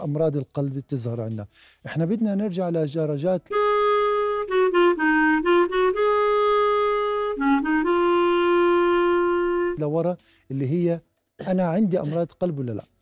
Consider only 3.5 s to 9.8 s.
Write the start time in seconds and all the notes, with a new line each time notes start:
3.50 G#4
4.48 F#4
4.71 F4
4.95 D#4
5.42 F4
5.68 F#4
5.93 G#4
7.36 C#4
7.61 D#4
7.83 F4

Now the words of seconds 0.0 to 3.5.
أمراض القلب تظهر عندنا إحنا بدنا نرجع لدرجات